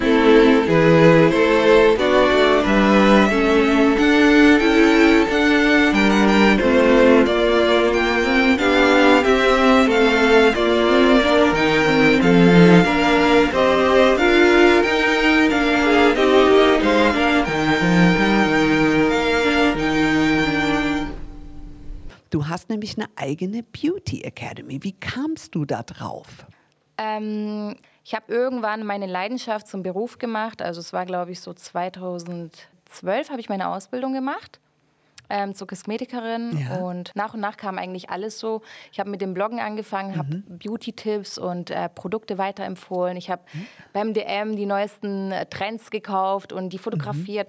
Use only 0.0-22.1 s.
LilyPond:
<<
  \new Staff \with { instrumentName = "violin" } { \time 4/4 \tempo 4 = 91 a'4 b'4 c''4 d''4 | e''2 fis''4 g''4 | fis''4 g''16 fis''16 g''8 c''4 d''4 | g''4 f''4 e''4 f''4 |
d''4. g''4 f''4.~ | f''8 dis''4 f''4 g''4 f''8~ | f''8 dis''4 f''4 g''4.~ | g''4 f''4 g''2 | }
  \new Staff \with { instrumentName = "violin" } { \time 4/4 e'4 gis'4 a'4 fis'4 | b'4 a'2.~ | a'4 ais'4 f'2~ | f'4 g'2 a'4 |
f'4 ais'4. a'4 ais'8~ | ais'8 c''4 ais'2~ ais'8 | gis'8 g'4 c''8 ais'2~ | ais'1 | }
  \new Staff \with { instrumentName = "viola" } { \time 4/4 c'4 e'2 d'4~ | d'4 cis'4 d'4 e'4 | d'2 c'4 ais4~ | ais8 c'8 d'4 c'2 |
ais8 c'8 d'8 dis'8 c'4 dis'8 d'8~ | d'8 g'4 f'4 dis'4 d'8~ | d'8 dis'4. d'8 dis'4.~ | dis'4. d'8 dis'4 d'4 | }
  \new Staff \with { instrumentName = "cello" } { \time 4/4 a4 e4 a4 b8 a8 | g4 a4 d'4 cis'4 | d'4 g4 a4 ais4~ | ais4 b4 c'4 a4 |
ais4. dis4 f4 ais8~ | ais8 c'4 d'4 dis'4 ais8~ | ais8 c'8 ais8 gis8 ais8 dis8 f8 g8 | dis4 ais4 dis2 | }
>>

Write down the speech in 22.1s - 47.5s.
Du hast nämlich eine eigene Beauty Academy. Wie kamst du da drauf? Ähm, ich habe irgendwann meine Leidenschaft zum Beruf gemacht. Also es war, glaube ich, so 2012 habe ich meine Ausbildung gemacht. Ähm, zur Kosmetikerin Ja. und nach und nach kam eigentlich alles so. Ich habe mit dem Bloggen angefangen, habe Mhm. Beauty-Tipps und äh, Produkte weiterempfohlen. Ich habe Mhm. beim DM die neuesten äh, Trends gekauft und die Mhm. fotografiert.